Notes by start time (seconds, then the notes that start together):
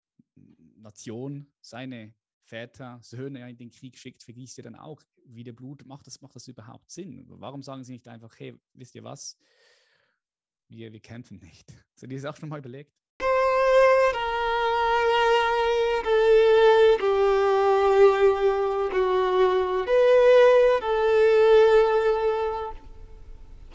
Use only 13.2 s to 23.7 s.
13.20 C5
14.13 A#4
16.03 A4
16.99 G4
18.92 F#4
19.86 B4
20.80 A4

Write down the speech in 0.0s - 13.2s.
Nation seine Väter, Söhne in den Krieg schickt, vergießt ihr dann auch wieder Blut. Macht das, macht das überhaupt Sinn? Warum sagen sie nicht einfach, hey, wisst ihr was? Wir, wir kämpfen nicht. Hast du dir das auch schon mal überlegt?